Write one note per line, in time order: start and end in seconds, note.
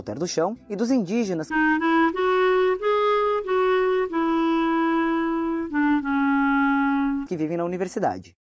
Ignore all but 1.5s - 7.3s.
1.50 1.79 D#4
1.79 2.11 E4
2.12 2.77 F#4
2.79 3.43 G#4
3.44 4.08 F#4
4.09 5.69 E4
5.69 6.00 D4
6.00 7.27 C#4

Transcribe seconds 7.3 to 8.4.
que vivem na universidade.